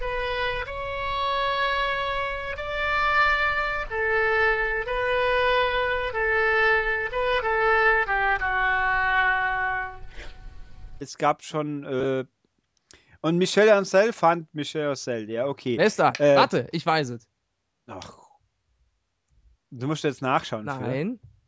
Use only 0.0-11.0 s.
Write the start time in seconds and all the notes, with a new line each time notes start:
0.00 B4
0.66 C#5
2.56 D5
3.90 A4
4.86 B4
6.13 A4
7.11 B4
7.42 A4
8.06 G4
8.39 F#4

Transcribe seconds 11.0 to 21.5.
es gab schon. Äh, und Michel Ancel fand Michel Ancel, ja, okay. Wer ist da? Äh, Warte, ich weiß es. Ach. Du musst jetzt nachschauen. Nein.